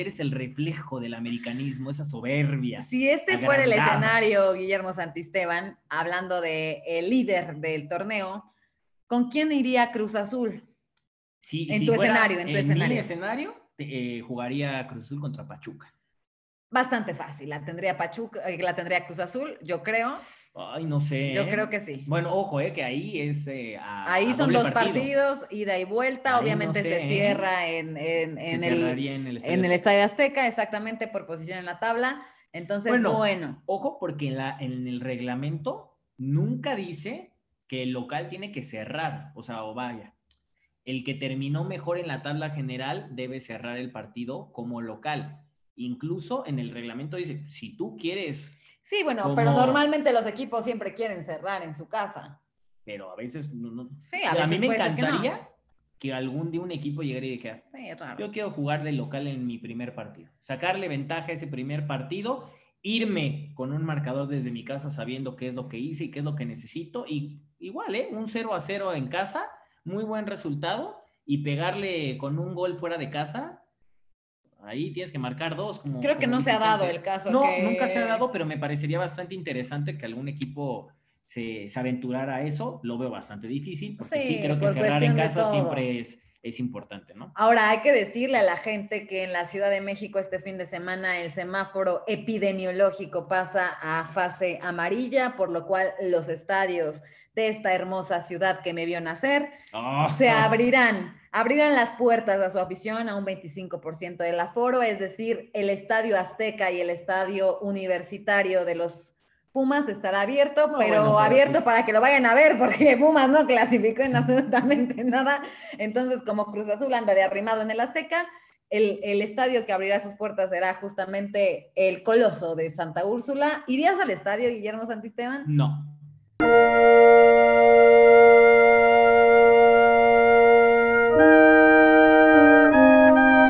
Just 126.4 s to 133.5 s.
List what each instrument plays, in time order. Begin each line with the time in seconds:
126.40 tuba A#3, trombone A#4, horn D5, trumpet F5
131.10 tuba D#4, horn D#5
131.17 trumpet G5
132.32 tuba D4
132.70 tuba C4, trombone D#4, trumpet G#5
133.15 trumpet G5